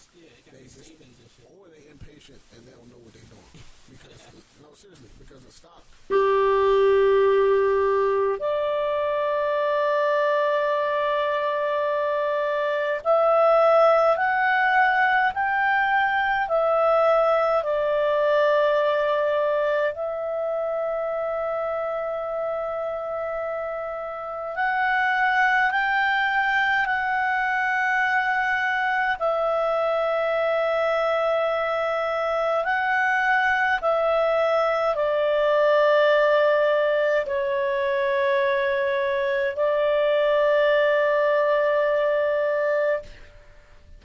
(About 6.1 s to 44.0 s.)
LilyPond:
\new Staff \with { instrumentName = "clarinet" } { \time 4/4 \tempo 4 = 52 g'2 d''2~ | d''2 e''4 fis''4 | g''4 e''4 d''2 | e''1 |
fis''4 g''4 fis''2 | e''2. fis''4 | e''4 d''2 cis''4~ | cis''4 d''2. | }